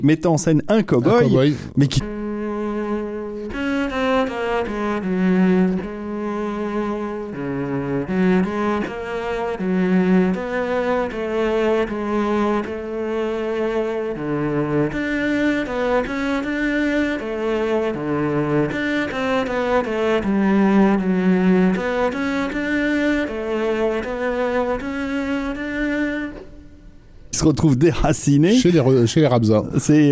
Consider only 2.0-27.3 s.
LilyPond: \new Staff \with { instrumentName = "cello" } { \time 4/4 \tempo 4 = 79 gis2 cis'8 c'8 ais8 gis8 | fis4 gis2 cis4 | fis8 gis8 ais4 fis4 b4 | a4 gis4 a2 |
d4 d'4 b8 cis'8 d'4 | a4 d4 d'8 c'8 b8 a8 | g4 fis4 b8 cis'8 d'4 | a4 b4 cis'4 d'4 | }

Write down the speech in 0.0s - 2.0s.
mettant en scène un cowboy, cowboy mais qui